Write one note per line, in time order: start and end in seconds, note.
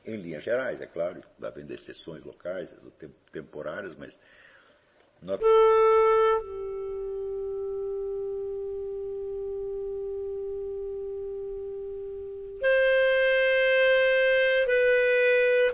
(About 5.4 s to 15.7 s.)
5.40 6.41 A4
6.41 12.61 G4
12.61 14.67 C5
14.67 15.70 B4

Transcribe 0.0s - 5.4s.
em linhas gerais, é claro, havendo exceções locais, temporárias, mas nós